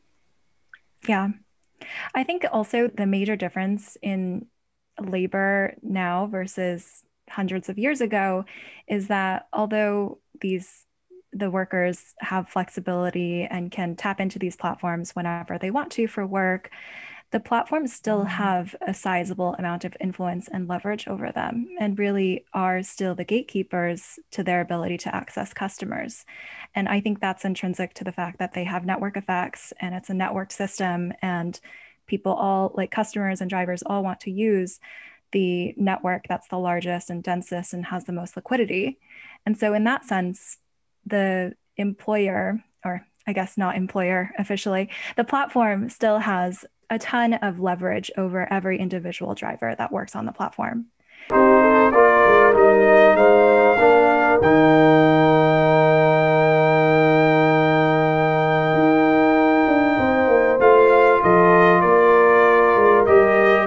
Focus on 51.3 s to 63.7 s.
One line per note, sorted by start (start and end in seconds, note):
51.30 51.92 C4
51.30 51.92 D#4
51.30 51.61 G4
51.30 51.91 C5
51.61 51.91 A4
51.91 52.23 A#3
51.91 52.53 F4
51.91 53.16 A#4
51.91 52.53 D5
52.26 52.54 G#3
52.53 53.14 G3
52.53 53.76 D#4
52.53 53.16 D#5
53.14 53.76 G#3
53.14 53.78 C5
53.14 54.40 F5
53.78 54.40 A#3
53.78 54.41 D4
53.78 59.97 A#4
54.41 58.73 D#3
54.41 60.60 D#4
54.41 60.60 G5
58.73 59.66 D#4
59.67 59.98 D4
59.98 60.27 C4
59.98 61.21 C5
60.27 60.58 A#3
60.59 61.21 A3
60.59 63.07 F4
60.59 61.22 F5
61.21 61.83 F3
61.21 61.80 A4
61.21 61.81 D#5
61.80 62.75 A#3
61.80 63.66 A#4
61.80 63.04 D5
62.75 63.06 G#3
63.05 63.66 G3
63.05 63.66 G4
63.05 63.66 D#5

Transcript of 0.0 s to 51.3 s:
Yeah. I think also the major difference in labor now versus hundreds of years ago is that although these the workers have flexibility and can tap into these platforms whenever they want to for work the platforms still mm-hmm. have a sizable amount of influence and leverage over them and really are still the gatekeepers to their ability to access customers. And I think that's intrinsic to the fact that they have network effects and it's a networked system and people all like customers and drivers all want to use the network that's the largest and densest and has the most liquidity. And so in that sense, the employer or I guess not employer officially, the platform still has a ton of leverage over every individual driver that works on the platform.